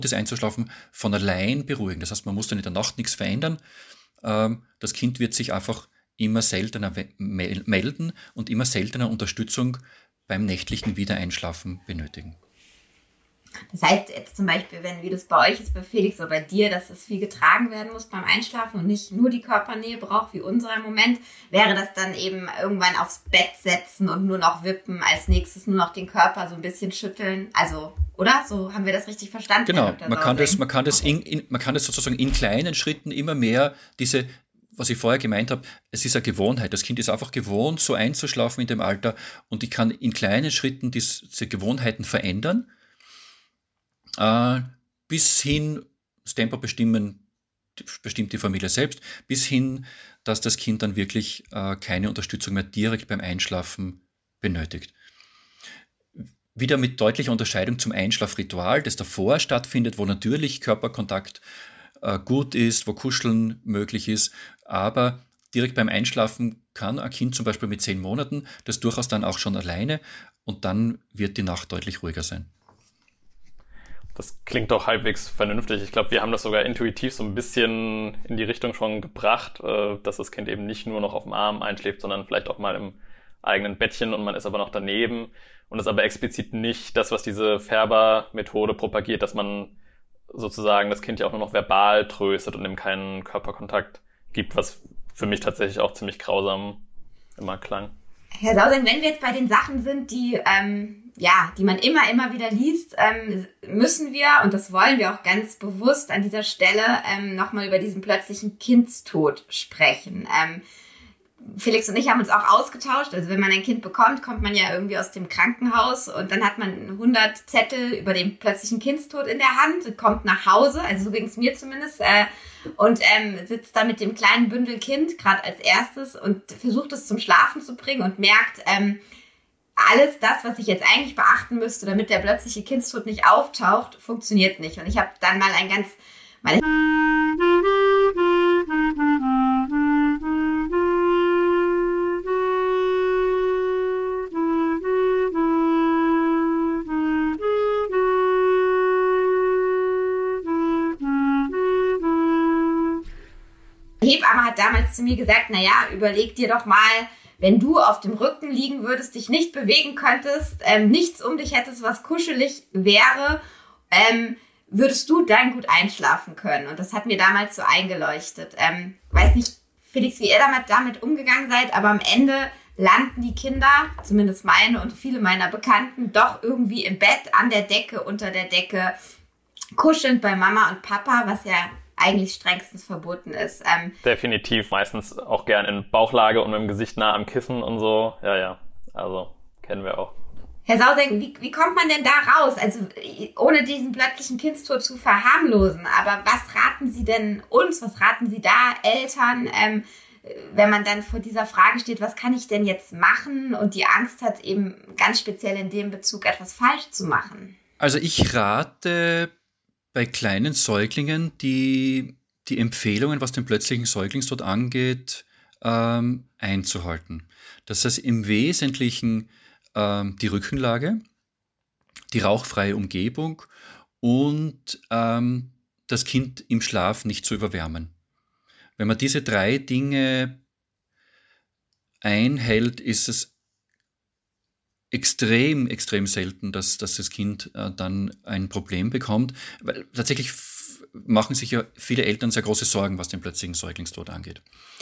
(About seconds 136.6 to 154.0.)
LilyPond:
\new Staff \with { instrumentName = "clarinet" } { \time 4/4 \tempo 4 = 117 dis'4. f'8 g'4 f'4 | dis'8 d'8 c'4 d'4 dis'4 | f'2. fis'4~ | fis'2. e'4 |
fis'4 e'2. | dis'4 gis'4 fis'2~ | fis'2. e'4 | cis'4 fis'4 e'2 | }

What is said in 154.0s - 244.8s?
Hebamme hat damals zu mir gesagt, na ja, überleg dir doch mal, wenn du auf dem Rücken liegen würdest, dich nicht bewegen könntest, ähm, nichts um dich hättest, was kuschelig wäre, ähm, würdest du dann gut einschlafen können. Und das hat mir damals so eingeleuchtet. Ähm, weiß nicht, Felix, wie ihr damit, damit umgegangen seid, aber am Ende landen die Kinder, zumindest meine und viele meiner Bekannten, doch irgendwie im Bett, an der Decke, unter der Decke, kuschelnd bei Mama und Papa, was ja eigentlich strengstens verboten ist. Ähm, Definitiv, meistens auch gern in Bauchlage und mit dem Gesicht nah am Kissen und so. Ja, ja, also kennen wir auch. Herr Sauseng, wie, wie kommt man denn da raus? Also ohne diesen plötzlichen Kindstod zu verharmlosen, aber was raten Sie denn uns, was raten Sie da Eltern, ähm, wenn man dann vor dieser Frage steht, was kann ich denn jetzt machen und die Angst hat, eben ganz speziell in dem Bezug etwas falsch zu machen? Also ich rate bei kleinen Säuglingen die, die Empfehlungen, was den plötzlichen Säuglingstod angeht, ähm, einzuhalten. Das heißt im Wesentlichen ähm, die Rückenlage, die rauchfreie Umgebung und ähm, das Kind im Schlaf nicht zu überwärmen. Wenn man diese drei Dinge einhält, ist es extrem, extrem selten, dass, dass das Kind äh, dann ein Problem bekommt, weil tatsächlich machen sich ja viele Eltern sehr große Sorgen, was den plötzlichen Säuglingstod angeht.